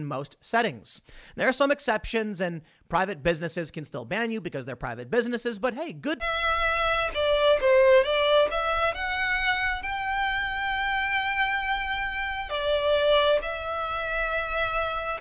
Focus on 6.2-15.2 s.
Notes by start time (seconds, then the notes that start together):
6.20 E5
7.14 D5
7.60 C5
8.03 D5
8.50 E5
8.94 F#5
9.82 G5
12.49 D5
13.41 E5